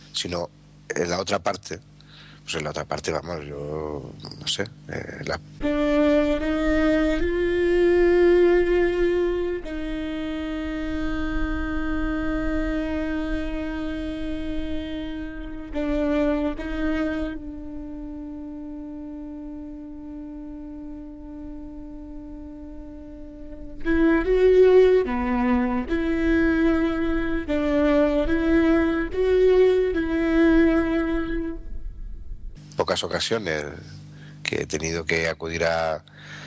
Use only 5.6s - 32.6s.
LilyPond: \new Staff \with { instrumentName = "viola" } { \time 4/4 \tempo 4 = 74 d'4 dis'4 f'2~ | f'4 dis'2.~ | dis'1~ | dis'8 d'4 dis'4 d'4.~ |
d'1~ | d'2~ d'8 e'8 fis'4 | b4 e'2 d'4 | e'4 fis'4 e'2 | }